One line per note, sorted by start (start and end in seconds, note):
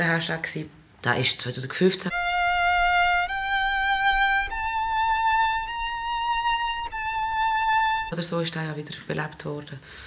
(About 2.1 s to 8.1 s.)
2.10 3.28 F5
3.28 4.48 G5
4.50 5.67 A5
5.67 6.87 A#5
6.91 8.11 A5